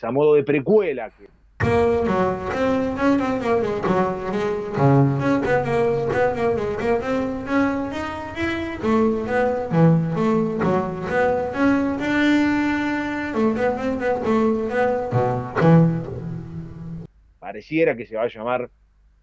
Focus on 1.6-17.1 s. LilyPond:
\new Staff \with { instrumentName = "double bass" } { \time 4/4 \tempo 4 = 133 ais4 fis4 c'4 cis'8 c'8 | ais8 gis8 fis4 gis4 cis4 | cis'8 b8 ais4 b8 ais8 gis8 ais8 | c'4 cis'4 dis'4 e'4 |
a4 b4 e4 a4 | fis4 b4 cis'4 d'4~ | d'2 a8 b8 c'8 b8 | a4 b4 b,4 e4 | }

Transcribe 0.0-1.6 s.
a modo de precuela, que